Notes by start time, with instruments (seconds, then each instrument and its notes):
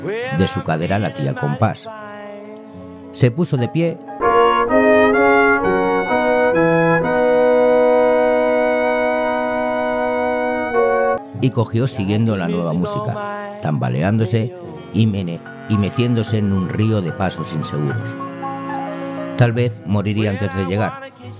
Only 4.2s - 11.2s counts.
4.20 tuba A#3, trombone F4, horn A#4, trumpet C#5
4.67 tuba C4, trombone D#4, horn G#4, trumpet D#5
5.12 trombone C#4, tuba C#4, trumpet F5
5.59 tuba F#3, horn A#4, trumpet F#5
6.07 tuba B3, trombone D#4, horn B4
6.52 tuba E3, trombone E4, trumpet G#5
7.01 tuba B3, trombone D#4, trumpet F#5
10.71 tuba A#3, trombone F#4, horn C#5